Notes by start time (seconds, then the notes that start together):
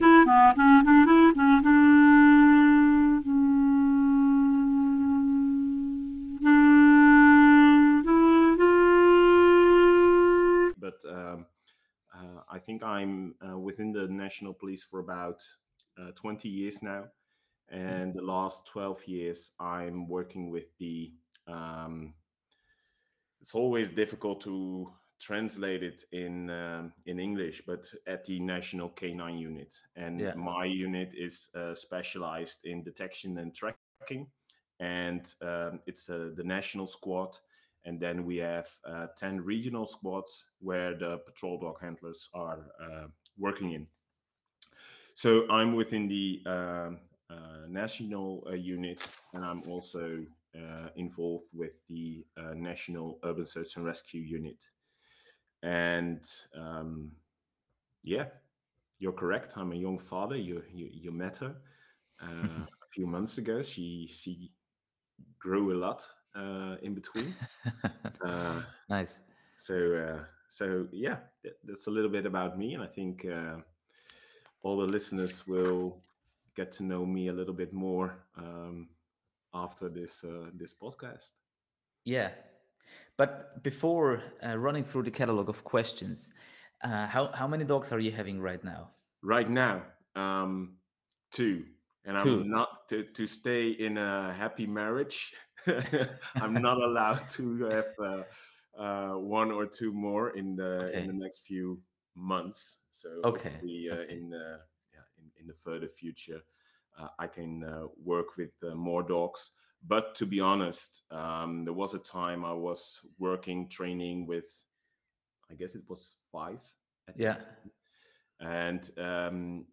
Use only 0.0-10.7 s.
0.00 E4
0.26 B3
0.56 C#4
0.83 D4
1.05 E4
1.34 C#4
1.61 D4
3.21 C#4
6.43 D4
8.03 E4
8.56 F4